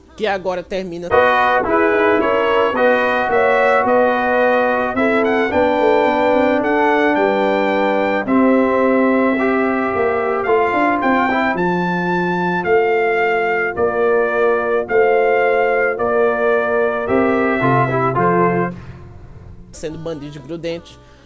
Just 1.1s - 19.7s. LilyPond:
<<
  \new Staff \with { instrumentName = "trumpet" } { \time 4/4 \tempo 4 = 109 dis''4 b'4 cis''4 dis''4 | e''4 dis''2 e''8 fis''8 | g''2 fis''4 g''4~ | g''4 e''2.~ |
e''4 f''4 g''4 a''4~ | a''4 f''2 d''4~ | d''4 f''2 d''4~ | d''4 e''2 c''4 | }
  \new Staff \with { instrumentName = "horn" } { \time 4/4 b'4 gis'4 ais'4 b'4 | cis''4 b'2 a'4 | b'2 a'4 b'4~ | b'4 g'2 c''4~ |
c''1~ | c''2. ais'4~ | ais'4 c''2 ais'4~ | ais'2 a'8 g'8 a'4 | }
  \new Staff \with { instrumentName = "trombone" } { \time 4/4 fis'4 e'2 fis'4~ | fis'2. e'4 | d'1~ | d'4 c'2 g'4~ |
g'4 f'4. e'8 f'4~ | f'1~ | f'1~ | f'4 g'4 f'8 e'8 f'4 | }
  \new Staff \with { instrumentName = "tuba" } { \time 4/4 b4 e'8 dis'8 cis'4 b4 | ais4 b2 c'4 | b8 a8 b8 c'8 d'4 g4~ | g4 c'2. |
ais4 a8 d'8 c'4 f4~ | f4 a2 ais4~ | ais4 a2 ais4~ | ais4 c'4 c4 f4 | }
>>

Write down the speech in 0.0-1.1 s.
que agora termina